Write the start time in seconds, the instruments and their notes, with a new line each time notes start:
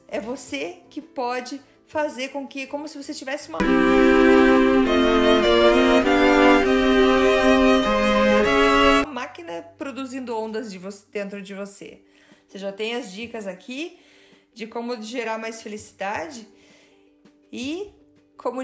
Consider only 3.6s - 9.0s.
3.60 viola C4, cello C4, violin E4 G4
4.83 cello A3, violin F4 D#5
5.42 viola A#3, cello A#3, violin D5
5.72 viola C4, violin D#5
6.02 cello B3, viola D4, violin G4 F5
6.62 viola C4, cello C4, violin D#5
7.83 cello G#3, viola G#4, violin C5
8.43 cello C#4, violin C#5 E5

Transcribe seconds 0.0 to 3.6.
É você que pode fazer com que, como se você tivesse uma